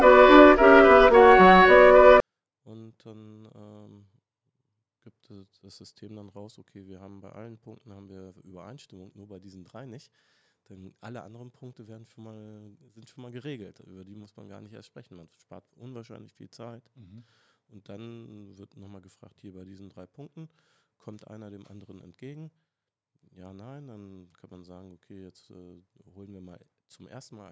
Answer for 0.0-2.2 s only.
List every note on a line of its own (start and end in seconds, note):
0.00 0.28 B3
0.00 0.55 F#4
0.00 0.55 B4
0.00 0.56 D5
0.28 0.55 D4
0.56 0.87 C#4
0.56 1.10 G4
0.56 0.83 A#4
0.56 1.11 E5
0.83 1.09 B3
0.83 1.10 B4
1.09 1.36 A#3
1.09 2.20 F#4
1.09 1.93 C#5
1.09 1.67 F#5
1.38 1.65 F#3
1.67 2.20 B3
1.67 2.20 D5
1.93 2.20 B4